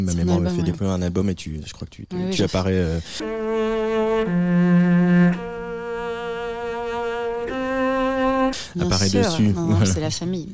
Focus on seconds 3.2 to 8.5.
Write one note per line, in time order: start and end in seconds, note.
3.20 4.26 A3
4.26 5.33 F3
5.33 7.48 A#3
7.49 8.53 C4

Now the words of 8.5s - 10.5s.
sûr, dessus. Voilà. c'est la famille.